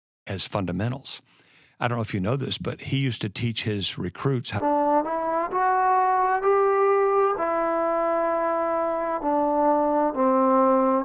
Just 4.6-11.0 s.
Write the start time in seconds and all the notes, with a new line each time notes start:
4.60 D4
5.04 E4
5.51 F#4
6.42 G4
7.37 E4
9.21 D4
10.13 C4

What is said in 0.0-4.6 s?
as fundamentals. I don't know if you know this, but he used to teach his recruits how